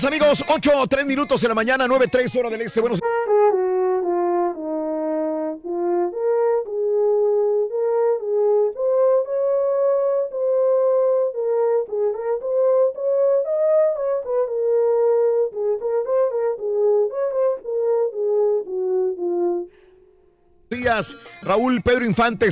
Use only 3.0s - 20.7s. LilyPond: \new Staff \with { instrumentName = "horn" } { \time 4/4 \tempo 4 = 115 ais'8 gis'8 fis'4 f'4 dis'4~ | dis'4 f'4 ais'4 gis'4~ | gis'4 ais'4 gis'4 c''4 | cis''2 c''2 |
ais'4 gis'8 ais'8 c''4 cis''4 | dis''4 cis''8 b'8 ais'2 | gis'8 ais'8 c''8 ais'8 gis'4 cis''8 c''8 | ais'4 gis'4 fis'4 f'4 | }